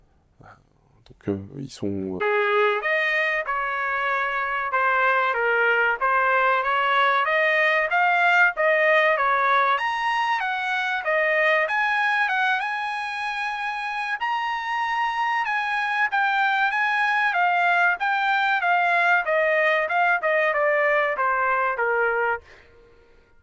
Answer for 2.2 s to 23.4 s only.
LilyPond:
\new Staff \with { instrumentName = "trumpet" } { \time 4/4 \tempo 4 = 95 gis'4 dis''4 cis''2 | c''4 ais'4 c''4 cis''4 | dis''4 f''4 dis''4 cis''4 | ais''4 fis''4 dis''4 gis''4 |
fis''8 gis''2~ gis''8 ais''4~ | ais''4 gis''4 g''4 gis''4 | f''4 g''4 f''4 dis''4 | f''8 dis''8 d''4 c''4 ais'4 | }